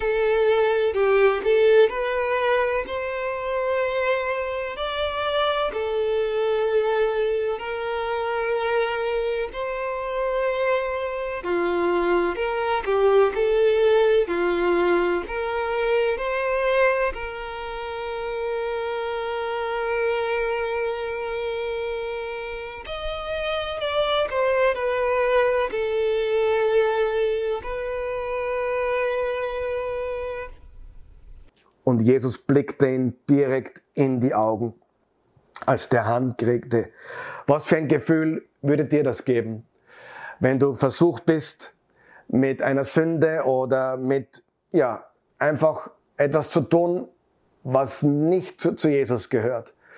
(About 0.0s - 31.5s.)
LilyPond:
\new Staff \with { instrumentName = "violin" } { \time 4/4 \tempo 4 = 63 a'4 g'8 a'8 b'4 c''4~ | c''4 d''4 a'2 | ais'2 c''2 | f'4 ais'8 g'8 a'4 f'4 |
ais'4 c''4 ais'2~ | ais'1 | dis''4 d''8 c''8 b'4 a'4~ | a'4 b'2. | }